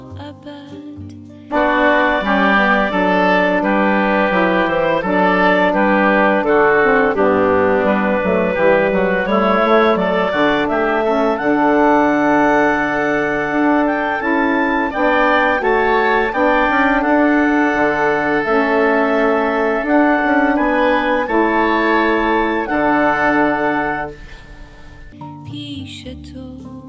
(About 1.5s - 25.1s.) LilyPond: <<
  \new Staff \with { instrumentName = "clarinet" } { \time 4/4 \tempo 4 = 85 d''2. b'4~ | b'8 c''8 d''4 b'4 a'4 | g'4 b'2 cis''4 | d''4 e''4 fis''2~ |
fis''4. g''8 a''4 g''4 | a''4 g''4 fis''2 | e''2 fis''4 gis''4 | a''2 fis''2 | }
  \new Staff \with { instrumentName = "oboe" } { \time 4/4 fis'4 g'4 a'4 g'4~ | g'4 a'4 g'4 fis'4 | d'2 g'8 fis'8 e'4 | a'8 fis'8 g'8 a'2~ a'8~ |
a'2. d''4 | cis''4 d''4 a'2~ | a'2. b'4 | cis''2 a'2 | }
  \new Staff \with { instrumentName = "saxophone" } { \time 4/4 d'4 cis'8 b8 d'2 | e'4 d'2~ d'8 c'8 | b4. a8 g4 a4~ | a8 d'4 cis'8 d'2~ |
d'2 e'4 d'4 | fis'4 d'2. | cis'2 d'2 | e'2 d'2 | }
  \new Staff \with { instrumentName = "bassoon" } { \time 4/4 b4 g4 fis4 g4 | fis8 e8 fis4 g4 d4 | g,4 g8 fis8 e8 fis8 g8 a8 | fis8 d8 a4 d2~ |
d4 d'4 cis'4 b4 | a4 b8 cis'8 d'4 d4 | a2 d'8 cis'8 b4 | a2 d2 | }
>>